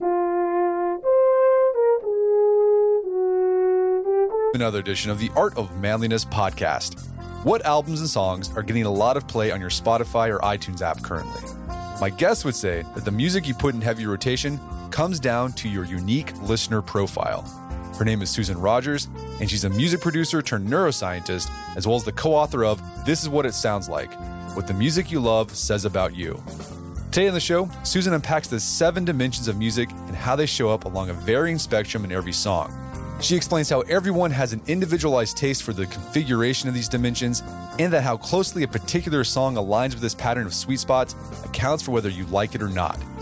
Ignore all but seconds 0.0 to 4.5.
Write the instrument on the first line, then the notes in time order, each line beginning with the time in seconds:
horn
0.00 F4
1.03 C5
1.74 A#4
2.02 G#4
3.03 F#4
4.03 G4
4.30 A4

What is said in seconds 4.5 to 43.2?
another edition of the Art of Manliness podcast. What albums and songs are getting a lot of play on your Spotify or iTunes app currently? My guest would say that the music you put in heavy rotation comes down to your unique listener profile. Her name is Susan Rogers, and she's a music producer turned neuroscientist, as well as the co author of This Is What It Sounds Like What the Music You Love Says About You. Today on the show, Susan unpacks the seven dimensions of music and how they show up along a varying spectrum in every song. She explains how everyone has an individualized taste for the configuration of these dimensions, and that how closely a particular song aligns with this pattern of sweet spots accounts for whether you like it or not.